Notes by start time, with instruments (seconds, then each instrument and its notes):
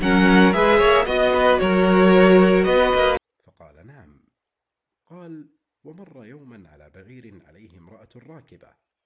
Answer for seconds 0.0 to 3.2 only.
0.00 cello F#3, viola C#4, violin A#4 F#5
0.52 cello G#3, viola G#4, violin B4 E5
0.78 cello A#3, violin C#5
1.05 cello B3, viola F#4, violin D#5
1.34 violin B4
1.58 cello F#3, violin A#4 C#5
2.64 cello B3, violin B4 D#5
2.93 cello A#3